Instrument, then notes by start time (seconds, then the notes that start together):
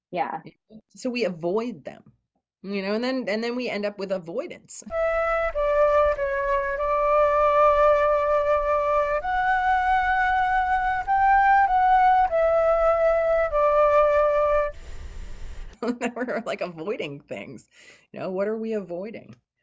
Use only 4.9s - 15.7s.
flute
4.90 E5
5.54 D5
6.16 C#5
6.78 D5
9.21 F#5
11.06 G5
11.66 F#5
12.29 E5
13.50 D5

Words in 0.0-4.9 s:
Yeah. So we avoid them. You know, and then and then we end up with avoidance.